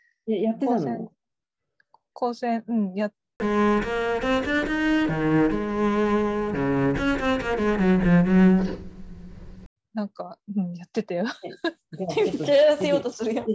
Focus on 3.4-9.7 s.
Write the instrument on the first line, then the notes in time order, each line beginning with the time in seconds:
cello
3.40 G#3
3.83 A#3
4.22 C4
4.45 D4
4.66 D#4
5.08 D#3
5.50 G#3
6.53 C#3
6.97 C#4
7.19 C4
7.41 A#3
7.57 G#3
7.79 F#3
8.04 F3
8.24 F#3